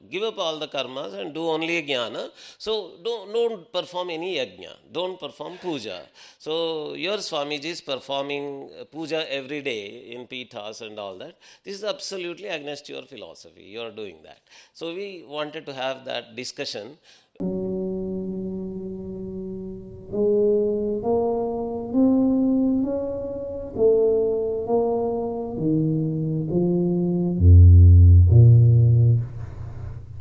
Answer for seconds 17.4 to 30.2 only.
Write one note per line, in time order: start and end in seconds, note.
17.40 20.12 F#3
20.12 21.02 G#3
21.02 21.92 A#3
21.92 22.83 C4
22.83 23.73 C#4
23.76 24.66 A3
24.66 25.57 A#3
25.57 26.48 D#3
26.50 27.38 F3
27.38 28.28 F2
28.29 29.20 A#2